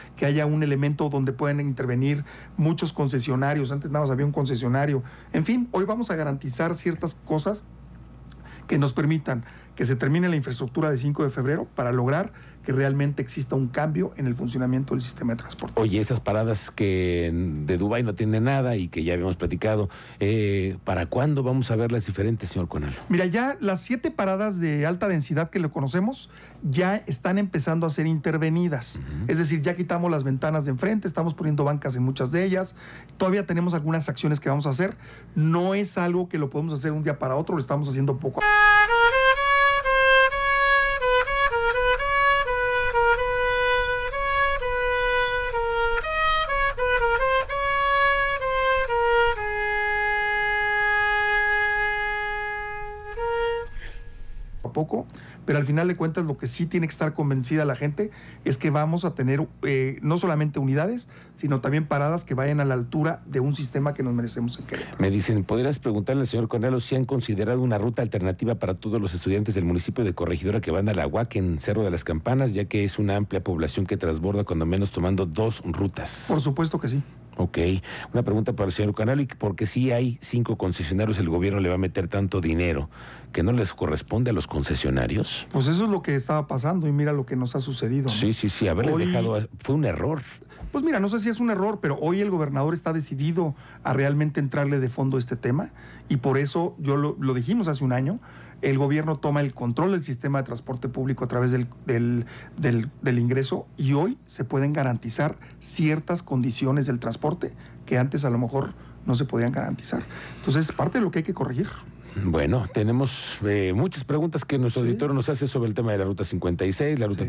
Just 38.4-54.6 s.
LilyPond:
\new Staff \with { instrumentName = "oboe" } { \time 4/4 \tempo 4 = 126 gis'4 ais'8 c''8 cis''4 c''4 | cis''4. b'8 cis''8 ais'8 b'8 cis''8~ | cis''8 b'4 ais'8 b'2 | cis''4 b'2 ais'4 |
dis''4 cis''8 b'8 ais'8 c''8 cis''4~ | cis''4 c''4 ais'4 gis'4~ | gis'1~ | gis'2. ais'4 | }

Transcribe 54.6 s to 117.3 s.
a poco, pero al final de cuentas lo que sí tiene que estar convencida la gente es que vamos a tener eh, no solamente unidades, sino también paradas que vayan a la altura de un sistema que nos merecemos en Querétaro. Me dicen, ¿podrías preguntarle al señor Cornelo si han considerado una ruta alternativa para todos los estudiantes del municipio de Corregidora que van a la UAC en Cerro de las Campanas, ya que es una amplia población que transborda cuando menos tomando dos rutas? Por supuesto que sí. Ok. Una pregunta para el señor Canal, y porque si hay cinco concesionarios, el gobierno le va a meter tanto dinero que no les corresponde a los concesionarios. Pues eso es lo que estaba pasando y mira lo que nos ha sucedido. ¿no? Sí, sí, sí, haberles Hoy- dejado, a- fue un error. Pues mira, no sé si es un error, pero hoy el gobernador está decidido a realmente entrarle de fondo a este tema y por eso yo lo, lo dijimos hace un año, el gobierno toma el control del sistema de transporte público a través del, del, del- del ingreso y hoy se pueden garantizar ciertas condiciones del transporte que antes a lo mejor no se podían garantizar. Entonces, es parte de lo que hay que corregir. Bueno, tenemos eh, muchas preguntas que nuestro Sí. auditor nos hace sobre el tema de la ruta 56, la ruta Sí.